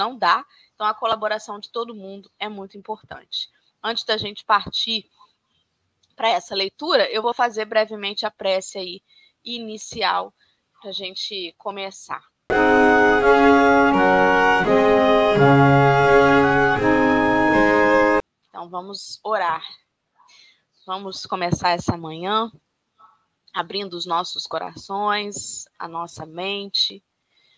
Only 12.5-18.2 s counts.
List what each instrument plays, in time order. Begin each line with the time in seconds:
12.50 double bass C4, saxophone D#4, violin G#4, clarinet F#5
13.19 saxophone C#4, double bass C#4, clarinet F5
13.92 double bass F#3, violin A#4, clarinet F#5
14.63 double bass G#3, saxophone C4, violin G#4, clarinet D#5
15.36 double bass C#3, saxophone C#4, clarinet F5
16.05 double bass C#4
16.42 clarinet F#5
16.78 double bass C4, saxophone D#4, clarinet G#5
17.52 double bass G#3, violin C5